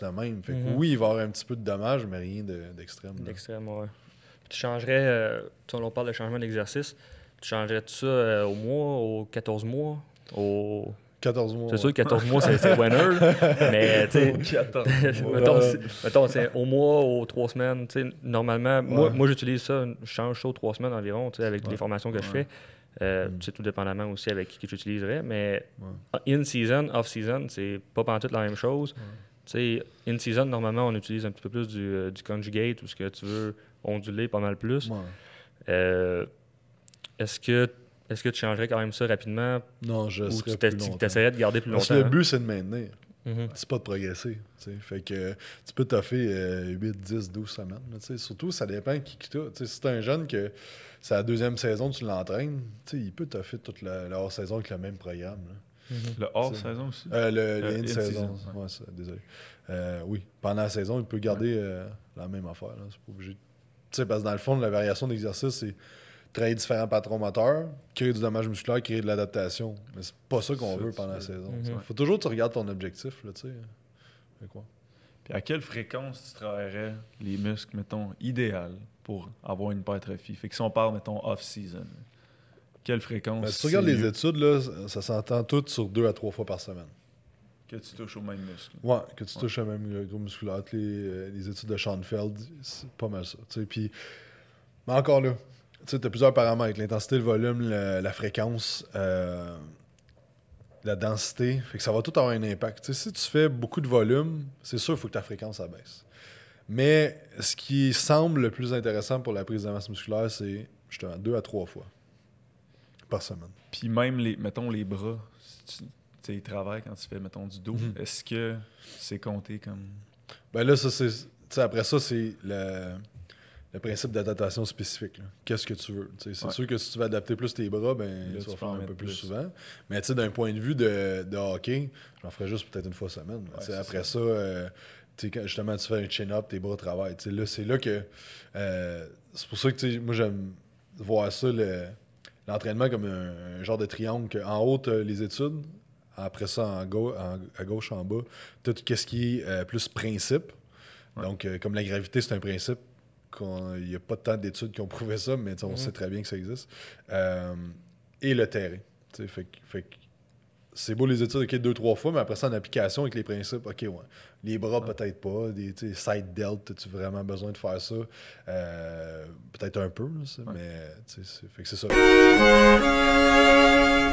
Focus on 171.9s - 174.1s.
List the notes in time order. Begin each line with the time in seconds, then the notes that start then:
171.90 D#4 F#4 A#4 F#5
172.36 G#3 G#4 C5
172.79 C#4 C#5 F5